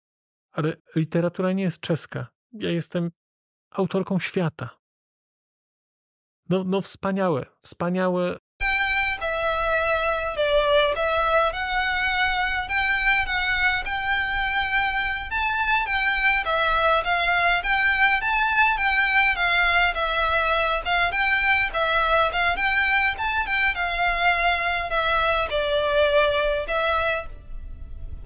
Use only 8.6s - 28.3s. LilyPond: \new Staff \with { instrumentName = "violin" } { \time 4/4 \tempo 4 = 103 g''4 e''2 d''4 | e''4 fis''2 g''4 | fis''4 g''2~ g''8 a''8~ | a''8 g''4 e''4 f''4 g''8~ |
g''8 a''4 g''4 f''4 e''8~ | e''4 f''8 g''4 e''4 f''8 | g''4 a''8 g''8 f''2 | e''4 d''2 e''4 | }